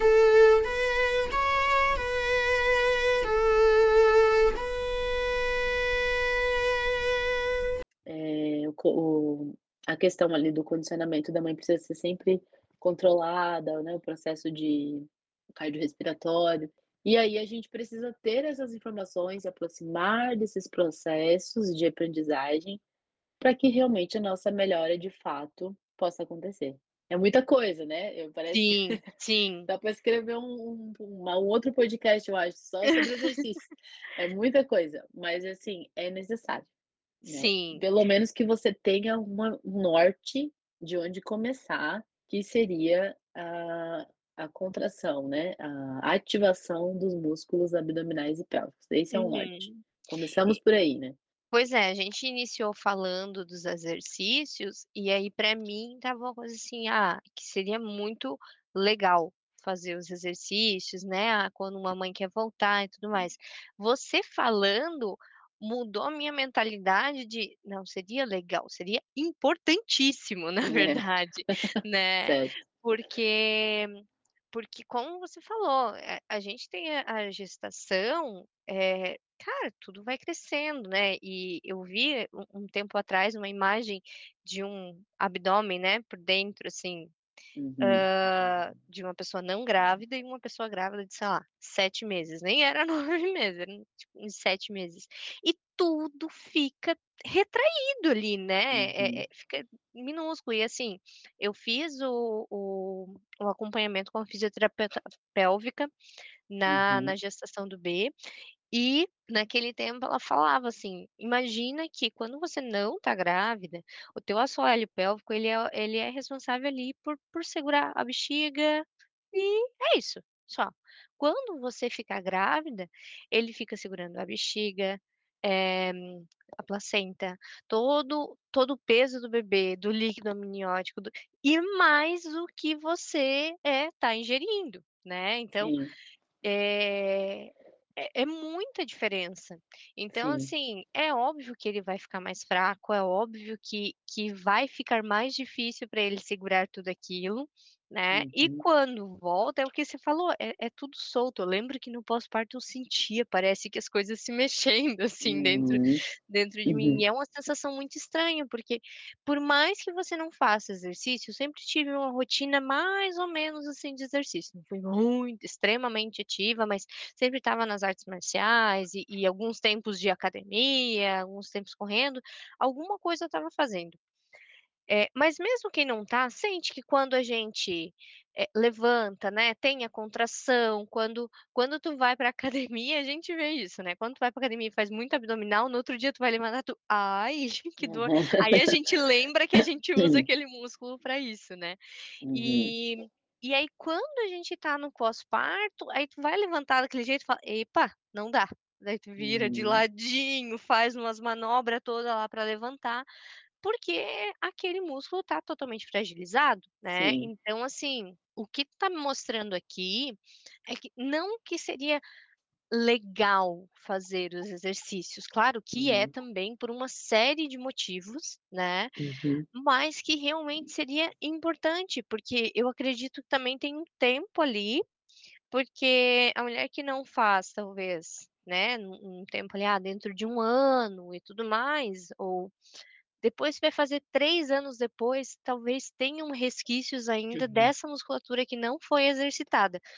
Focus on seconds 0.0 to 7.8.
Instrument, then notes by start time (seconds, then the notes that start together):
viola
0.00 A4
0.64 B4
1.31 C#5
1.97 B4
3.24 A4
4.56 B4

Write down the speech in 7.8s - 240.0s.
é, o, o, a questão ali do condicionamento da mãe precisa ser sempre controlada, né? O processo de cardiorrespiratório. E aí a gente precisa ter essas informações, aproximar desses processos de aprendizagem para que realmente a nossa melhora de fato possa acontecer. É muita coisa, né? Eu, parece sim, sim. Dá para escrever um, um, um, outro podcast, eu acho, só sobre exercício. é muita coisa, mas assim, é necessário. Né? Sim. Pelo menos que você tenha uma, um norte de onde começar, que seria a, a contração, né? A ativação dos músculos abdominais e pélvicos. Esse é o uhum. norte. Começamos por aí, né? Pois é, a gente iniciou falando dos exercícios e aí para mim tava uma coisa assim, ah, que seria muito legal fazer os exercícios, né? Ah, quando uma mãe quer voltar e tudo mais. Você falando mudou a minha mentalidade de não seria legal, seria importantíssimo, na é. verdade, é. né? Certo. Porque porque, como você falou, eh, a, gente tem a, gestação, é, cara, tudo vai crescendo, né? E eu vi um, um, tempo atrás uma imagem de um abdômen, né, por dentro, assim, uhum. uh, de uma pessoa não grávida e uma pessoa grávida de, sei lá, sete meses. Nem era nove meses, era tipo, uns sete meses. E tudo fica retraído ali, né? É, uhum. É, fica minúsculo. E assim, eu fiz o, o, o acompanhamento com a fisioterapeuta pélvica na, uhum. na gestação do B. E naquele tempo ela falava assim: imagina que quando você não tá grávida, o teu assoalho pélvico ele é, ele é responsável ali por, por segurar a bexiga, e é isso, só. Quando você ficar grávida, ele fica segurando a bexiga, é, a placenta, todo todo o peso do bebê, do líquido amniótico, do, e mais o que você está é, tá ingerindo, né? Então, é, é, é, muita diferença. Então, Sim. assim, é óbvio que ele vai ficar mais fraco, é óbvio que, que vai ficar mais difícil para ele segurar tudo aquilo, né? Uhum. E quando volta, é o que você falou, é, é tudo solto. Eu lembro que no pós-parto eu sentia, parece que as coisas se mexendo assim uhum. dentro, dentro de uhum. mim. E é uma sensação muito estranha, porque por mais que você não faça exercício, eu sempre tive uma rotina mais ou menos assim de exercício. Não fui muito, extremamente ativa, mas sempre estava nas artes marciais e, e alguns tempos de academia, alguns tempos correndo, alguma coisa eu estava fazendo. É, mas mesmo quem não tá, sente que quando a gente é, levanta, né, tem a contração, quando, quando tu vai pra academia, a gente vê isso, né, quando tu vai pra academia e faz muito abdominal, no outro dia tu vai levantar, tu, ai, que dor, uhum. aí a gente lembra que a gente usa aquele músculo para isso, né, uhum. e, e aí quando a gente tá no pós-parto, aí tu vai levantar daquele jeito e fala, epa, não dá, daí tu vira uhum. de ladinho, faz umas manobras todas lá para levantar, porque aquele músculo está totalmente fragilizado, né? Sim. Então, assim, o que está me mostrando aqui é que não que seria legal fazer os exercícios. Claro que é Uhum. também por uma série de motivos, né, Uhum. mas que realmente seria importante, porque eu acredito que também tem um tempo ali, porque a mulher que não faz talvez, né, um um tempo ali, ah, dentro de 1 ano e tudo mais, ou depois vai fazer 3 anos depois, talvez tenham resquícios ainda Uhum. dessa musculatura que não foi exercitada.